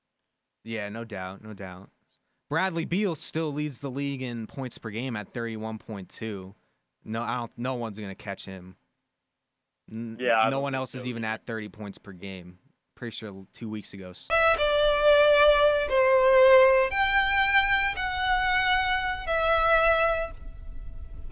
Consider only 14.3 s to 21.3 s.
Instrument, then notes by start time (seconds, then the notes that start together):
violin
14.30 E5
14.57 D5
15.88 C5
16.90 G5
17.96 F#5
19.26 E5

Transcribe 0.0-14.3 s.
Yeah, no doubt, no doubt. Bradley Beal still leads the league in points per game at thirty-one point two. No, I don't. No one's gonna catch him. N- Yeah, no one else is even at thirty points per game. Pretty sure two weeks ago